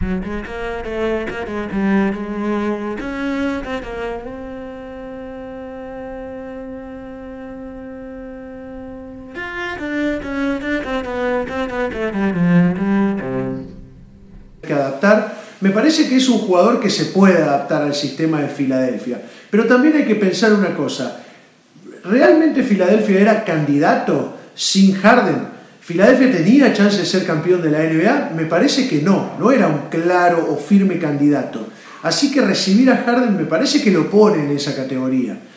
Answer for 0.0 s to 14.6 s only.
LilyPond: \new Staff \with { instrumentName = "cello" } { \time 4/4 \tempo 4 = 141 fis8 gis8 ais4 a4 ais8 gis8 | g4 gis2 cis'4~ | cis'8 c'8 ais4 c'2~ | c'1~ |
c'1~ | c'2 f'4 d'4 | cis'4 d'8 c'8 b4 c'8 b8 | a8 g8 f4 g4 c4 | }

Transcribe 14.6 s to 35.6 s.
que adaptar. Me parece que es un jugador que se puede adaptar al sistema de Filadelfia, pero también hay que pensar una cosa, ¿Realmente Filadelfia era candidato sin Harden? ¿Filadelfia tenía chance de ser campeón de la NBA? Me parece que no, no era un claro o firme candidato. Así que recibir a Harden me parece que lo pone en esa categoría.